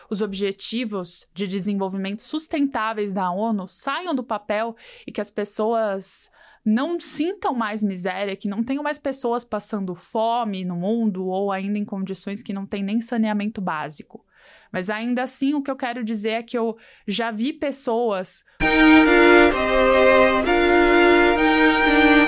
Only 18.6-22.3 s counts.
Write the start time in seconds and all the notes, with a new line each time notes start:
18.60 D#4 A#4 G5
19.05 D4 F4 F5
19.50 C4 G4 C5 D#5
20.44 D4 F4 A#4 F5
21.35 D#4 G5
21.86 D4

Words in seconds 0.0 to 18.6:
os objetivos de desenvolvimento sustentáveis da ONU saiam do papel e que as pessoas não sintam mais miséria, que não tenham mais pessoas passando fome no mundo ou ainda em condições que não têm nem saneamento básico. Mas ainda assim, o que eu quero dizer é que eu já vi pessoas